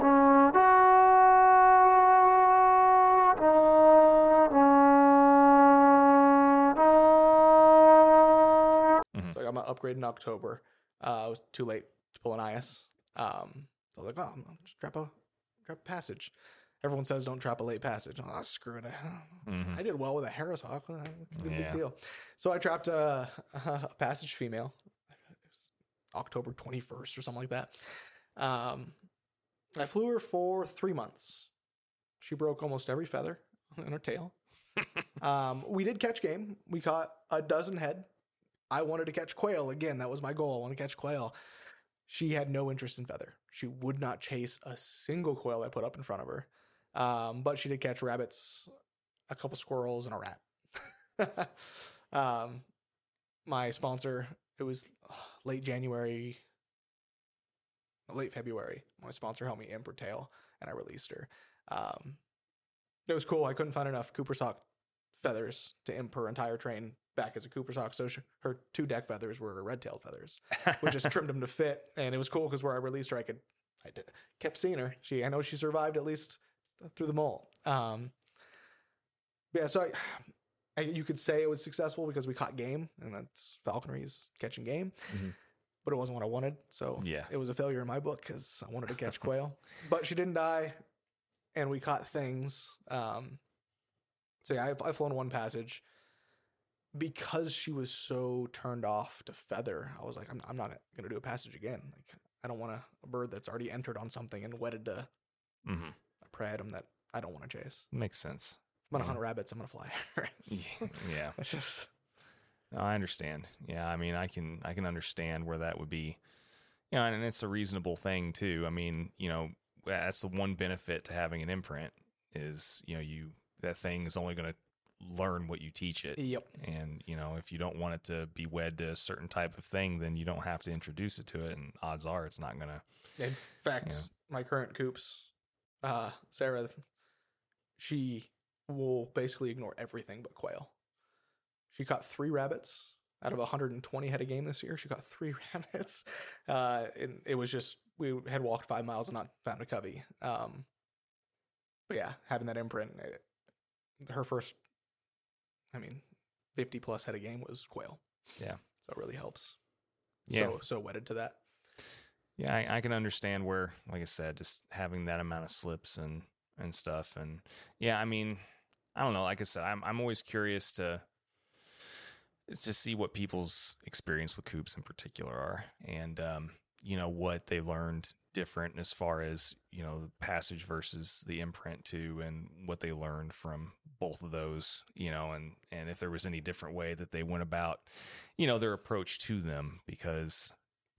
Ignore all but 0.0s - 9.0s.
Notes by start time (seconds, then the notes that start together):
0.00 C#4
0.53 F#4
3.37 D#4
4.50 C#4
6.76 D#4